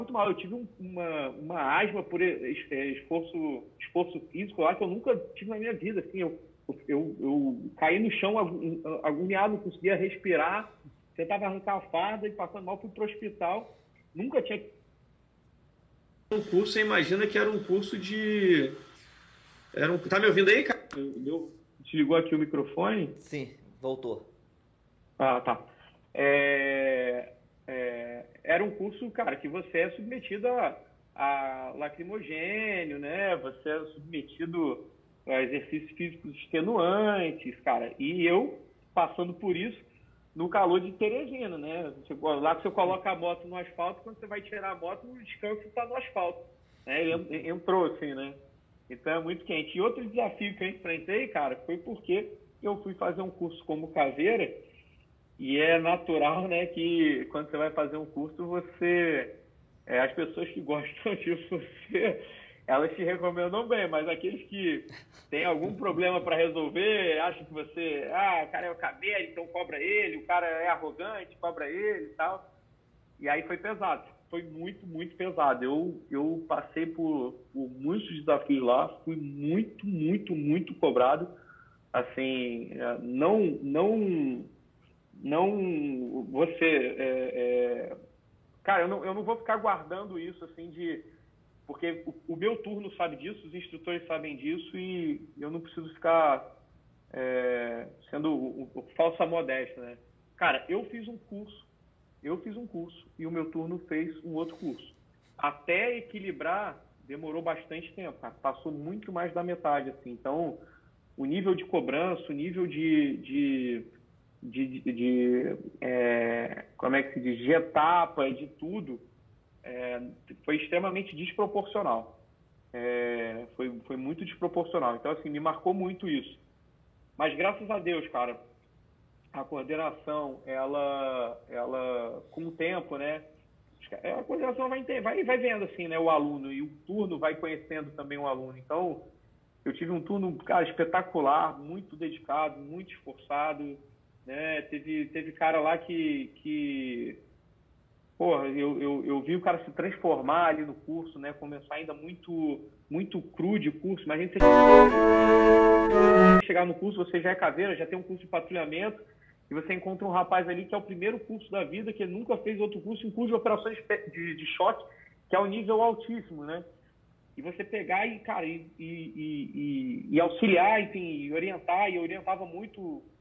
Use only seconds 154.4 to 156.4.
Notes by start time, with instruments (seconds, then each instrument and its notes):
154.40 cello B3, horn D4 F#4, flute B4
154.67 horn G#4
154.89 cello A3, horn E4 A4, flute C#5
155.91 cello G#3, horn F#4, flute D#5
156.15 cello F#3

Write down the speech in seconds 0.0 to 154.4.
muito mal. Eu tive um, uma, uma asma por é, esforço, esforço físico lá que eu nunca tive na minha vida. Assim, eu, eu, eu caí no chão agoniado, não conseguia respirar tentava arrancar a farda e passando mal, fui para o hospital. Nunca tinha. Um curso, você imagina que era um curso de. Era um... Tá me ouvindo aí, cara? Deu... Desligou aqui o microfone? Sim, voltou. Ah, tá. É... É... Era um curso, cara, que você é submetido a, a lacrimogênio, né? Você é submetido a exercícios físicos extenuantes, cara. E eu, passando por isso, no calor de Teresina, né? Lá que você coloca a moto no asfalto, quando você vai tirar a moto, o descanso está no asfalto. Né? Ele entrou assim, né? Então é muito quente. E outro desafio que eu enfrentei, cara, foi porque eu fui fazer um curso como caveira e é natural, né, que quando você vai fazer um curso, você... É, as pessoas que gostam de você elas te recomendam bem, mas aqueles que têm algum problema para resolver, acham que você, ah, o cara é o cabelo, então cobra ele, o cara é arrogante, cobra ele e tal. E aí foi pesado, foi muito, muito pesado. Eu, eu passei por, por muitos desafios lá, fui muito, muito, muito cobrado. Assim, é, não, não, não, você, é, é, cara, eu não, eu não vou ficar guardando isso assim de porque o, o, meu turno sabe disso, os instrutores sabem disso e eu não preciso ficar é, sendo o, o, falsa modéstia, né? Cara, eu fiz um curso, eu fiz um curso e o meu turno fez um outro curso. Até equilibrar demorou bastante tempo, cara. passou muito mais da metade, assim. Então, o nível de cobrança, o nível de, de, de, de, de é, como é que se diz, de etapa, de tudo, é, foi extremamente desproporcional. É, foi, foi muito desproporcional. Então, assim, me marcou muito isso. Mas graças a Deus, cara, a coordenação, ela, ela com o tempo, né? A coordenação vai, vai, vai vendo, assim, né, o aluno, e o turno vai conhecendo também o aluno. Então, eu tive um turno, cara, espetacular, muito dedicado, muito esforçado, né? Teve, teve cara lá que, que porra, eu, eu, eu vi o cara se transformar ali no curso, né? Começar ainda muito, muito cru de curso. Imagina você